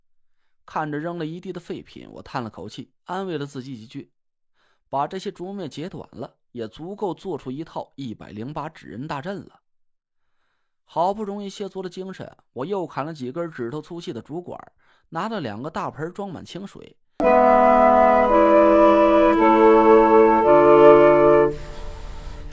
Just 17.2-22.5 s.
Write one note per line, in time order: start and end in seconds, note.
17.20 19.37 G#3
17.20 18.28 B3
17.20 19.35 B4
17.20 18.27 E5
18.28 20.43 E4
18.28 19.35 D5
19.36 20.45 A3
19.36 21.50 A4
19.36 20.43 C#5
20.43 21.52 D3
20.43 21.50 F4
20.43 21.50 D5